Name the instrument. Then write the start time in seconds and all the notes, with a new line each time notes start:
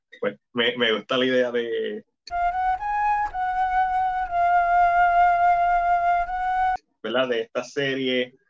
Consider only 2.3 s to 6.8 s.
flute
2.30 F5
2.51 F#5
2.79 G#5
3.31 F#5
4.28 F5
6.26 F#5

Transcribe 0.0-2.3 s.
pues me, me gusta la idea de,